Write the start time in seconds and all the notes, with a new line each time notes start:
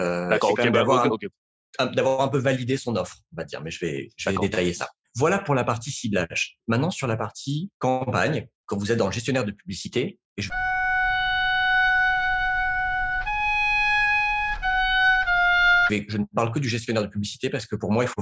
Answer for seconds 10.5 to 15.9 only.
10.50 F#5
13.25 G#5
14.61 F#5
15.26 F5